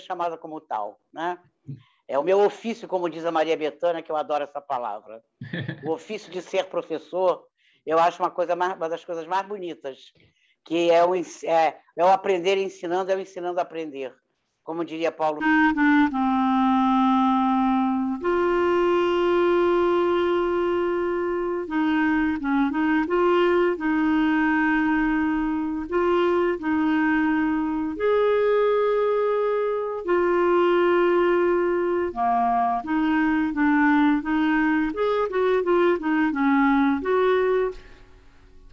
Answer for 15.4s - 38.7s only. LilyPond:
\new Staff \with { instrumentName = "clarinet" } { \time 4/4 \tempo 4 = 86 dis'8 d'8 c'2. | f'1~ | f'4 dis'4 cis'8 dis'8 f'4 | dis'2. f'4 |
dis'2 gis'2~ | gis'4 f'2. | ais4 dis'4 d'4 dis'4 | gis'8 fis'8 f'8 dis'8 cis'4 fis'4 | }